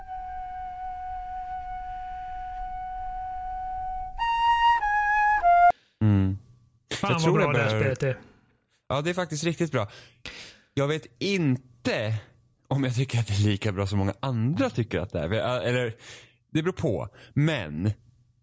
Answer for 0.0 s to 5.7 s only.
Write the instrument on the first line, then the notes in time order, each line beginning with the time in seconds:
flute
0.00 F#5
4.19 A#5
4.80 G#5
5.42 F5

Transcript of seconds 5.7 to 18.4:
Mm. Fan vad tror bra det det här bör- spelet är. Ja, det är faktiskt riktigt bra. Jag vet inte om jag tycker att det är lika bra som många andra tycker att det är. Eller, det beror på. Men